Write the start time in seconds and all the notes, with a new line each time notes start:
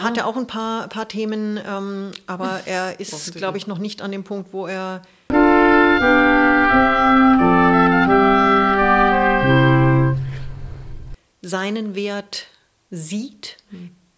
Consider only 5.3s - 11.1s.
5.30 D4 F4 A4 F5
6.00 B3 D4 G4
6.68 C4 E5
7.37 F3 A4 D5
7.72 E5
7.90 F5
8.06 G3 G4 E5
8.76 B3 D5
9.11 C5
9.41 C3 E4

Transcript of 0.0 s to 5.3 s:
hatte auch ein paar, paar Themen, ähm, aber er ist, glaube ich, noch nicht an dem Punkt, wo er